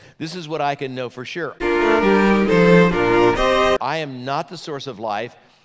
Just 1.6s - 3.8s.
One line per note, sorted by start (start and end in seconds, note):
1.60 1.81 A#3
1.60 2.26 D4
1.60 2.01 F4
1.60 2.48 A#4
1.81 2.02 A3
2.02 2.45 G3
2.02 2.46 G4
2.26 2.91 D#4
2.46 2.91 F3
2.46 2.90 A4
2.46 2.92 C5
2.90 3.35 A#2
2.90 3.34 D4
2.90 3.34 F4
2.90 3.36 A#4
3.35 3.77 C4
3.35 3.77 G4
3.35 3.77 C5
3.35 3.77 D#5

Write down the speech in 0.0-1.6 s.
this is what I can know for sure.